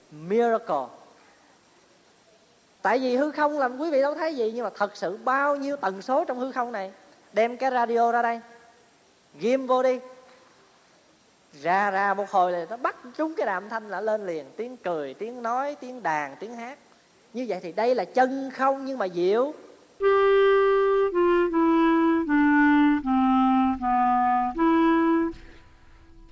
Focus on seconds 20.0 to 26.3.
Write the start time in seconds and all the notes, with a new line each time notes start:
20.00 G4
21.11 F4
21.49 E4
22.25 D4
23.01 C4
23.78 B3
24.54 E4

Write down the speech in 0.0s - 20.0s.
miracle. Tại vì hư không làm quý vị đâu thấy gì, nhưng mà thật sự bao nhiêu tần số trong hư không này? Đem cái radio ra đây. Ghim vô đi. Ra ra một hồi là nó bắt trúng cái đàm thanh là lên liền. Tiếng cười, tiếng nói, tiếng đàn, tiếng hát. Như vậy thì đây là chân không, nhưng mà diệu.